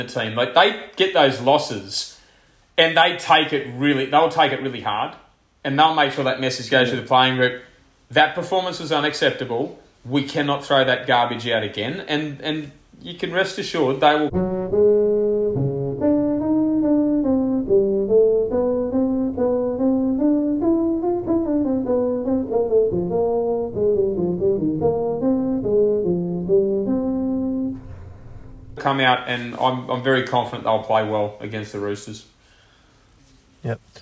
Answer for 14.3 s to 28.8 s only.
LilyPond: \new Staff \with { instrumentName = "tuba" } { \time 4/4 \tempo 4 = 143 fis4 gis2 cis4 | d'4 dis'4 d'4 c'4 | g4 a4 b4 c'4 | b4 c'4 d'4 e'4 |
f'8 e'8 d'8 c'8 b4 c'8 ais8 | a8 f8 ais4. gis8 g8 f8 | g8 dis8 ais4 c'4 gis4 | f4 g4 c'2 | }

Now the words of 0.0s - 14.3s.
the team. Like they get those losses, and they take it really. They'll take it really hard, and they'll make sure that message goes to the playing group. That performance was unacceptable. We cannot throw that garbage out again, and and you can rest assured they will